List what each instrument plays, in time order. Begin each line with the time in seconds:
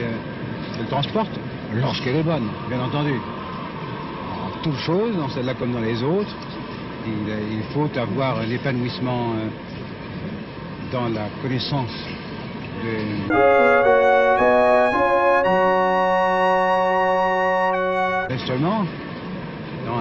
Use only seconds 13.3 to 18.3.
13.30 tuba C#4, trombone G#4, horn C#5, trumpet F5
13.58 tuba B3
13.83 tuba A#3, trombone F#4, trumpet F#5
14.37 tuba B3, horn D#5, trumpet G#5
14.92 tuba C#4, trombone F4, horn C#5
15.44 tuba F#3, trombone F#4, trumpet A#5
17.73 trumpet F#5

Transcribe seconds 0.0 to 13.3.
euh, le transportent, lorsqu'elle est bonne, bien entendu. En toute chose, dans celle-là comme dans les autres, il, euh, faut avoir un épanouissement euh, dans la connaissance de